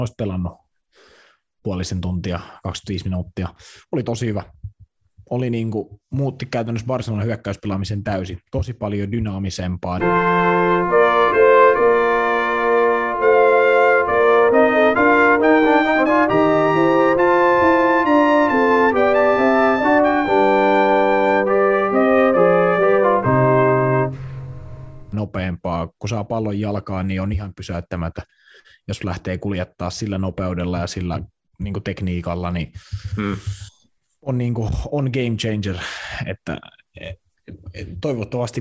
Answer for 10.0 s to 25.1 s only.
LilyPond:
<<
  \new Staff \with { instrumentName = "trumpet" } { \time 4/4 \tempo 4 = 136 c''2 d''4 c''4 | d''2.~ d''16 f''8.~ | f''4~ f''16 d''4 dis''4 f''8.~ | f''16 g''4. gis''8 ais''4.~ ais''16~ |
ais''16 a''2 ais''4 a''8.~ | a''16 g''8 a''2 g''4~ g''16~ | g''2 d''4 dis''4 | d''2 c''2 | }
  \new Staff \with { instrumentName = "horn" } { \time 4/4 a'2 ais'4 c''4 | ais'2.~ ais'16 c''8.~ | c''4~ c''16 ais'4. a'8 ais'8.~ | ais'4~ ais'16 dis''8 d''8 dis''4 c''8.~ |
c''2~ c''16 d''4 a'8.~ | a'16 d''4 e''4 d''4 b'8.~ | b'2. c''4~ | c''4 b'4 g'2 | }
  \new Staff \with { instrumentName = "trombone" } { \time 4/4 f'1~ | f'1~ | f'2~ f'16 dis'4 f'8.~ | f'16 dis'8 d'8 dis'16 c'16 f'8 g'4.~ g'16~ |
g'16 f'2.~ f'8.~ | f'16 g'2 fis'4 d'8.~ | d'2 g'2 | gis'4 g'8 f'8 dis'2 | }
  \new Staff \with { instrumentName = "tuba" } { \time 4/4 f2 ais4 a4 | ais2.~ ais16 a8.~ | a4~ a16 ais4 c'4 d'8.~ | d'16 dis'2 dis4 e'8.~ |
e'16 f'4 e'4 d'4 c'8.~ | c'16 b4 c'4 d'4 g8.~ | g2. c'4 | f4 g4 c2 | }
>>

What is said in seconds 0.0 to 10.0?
olisi pelannut, puolisen tuntia, 25 minuuttia. Oli tosi hyvä. Oli niin kuin, muutti käytännössä Barcelonan hyökkäyspelaamisen täysin. Tosi paljon dynaamisempaa,